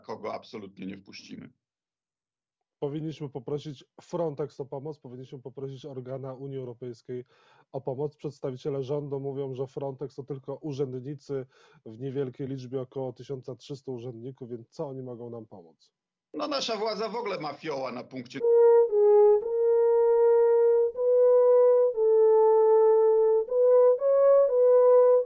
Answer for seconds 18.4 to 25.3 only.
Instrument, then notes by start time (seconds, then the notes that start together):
horn
18.40 A#4
18.89 G#4
19.41 A#4
20.95 B4
21.94 A4
23.48 B4
23.98 C#5
24.48 B4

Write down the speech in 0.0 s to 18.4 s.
kogo absolutnie nie wpuścimy. Powinniśmy poprosić Frontex o pomoc, powinniśmy poprosić organa Unii Europejskiej o pomoc. Przedstawiciele rządu mówią, że Frontex to tylko urzędnicy w niewielkiej liczbie, około 1300 urzędników, więc co oni mogą nam pomóc? No nasza władza w ogóle ma fioła na punkcie